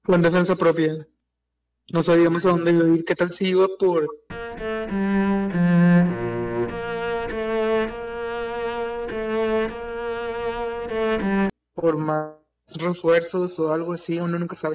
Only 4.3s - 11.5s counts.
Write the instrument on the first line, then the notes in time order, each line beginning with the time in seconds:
cello
4.30 A#3
4.58 A3
4.89 G3
5.52 F3
6.09 A#2
6.69 A#3
7.30 A3
7.88 A#3
9.11 A3
9.69 A#3
10.89 A3
11.21 G3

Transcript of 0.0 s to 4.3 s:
Fue en defensa propia. No sabíamos a dónde iba a ir. ¿Qué tal si iba por,